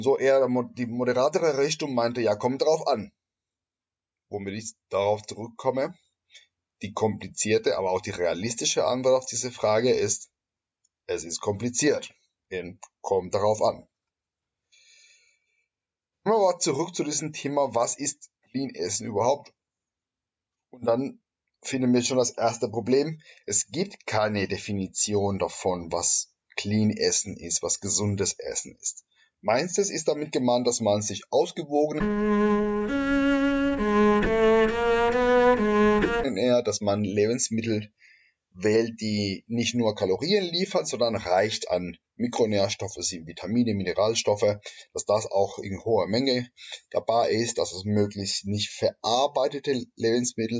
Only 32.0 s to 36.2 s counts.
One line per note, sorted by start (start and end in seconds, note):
32.00 32.88 G#3
32.88 33.78 C#4
33.78 34.23 G#3
34.24 34.69 A3
34.69 35.12 A#3
35.12 35.57 B3
35.57 36.02 G#3
36.04 36.24 A#3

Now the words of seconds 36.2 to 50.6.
ernährt, dass man Lebensmittel wählt, die nicht nur Kalorien liefern, sondern reicht an Mikronährstoffe, sind Vitamine, Mineralstoffe, dass das auch in hoher Menge dabei ist, dass es möglichst nicht verarbeitete Lebensmittel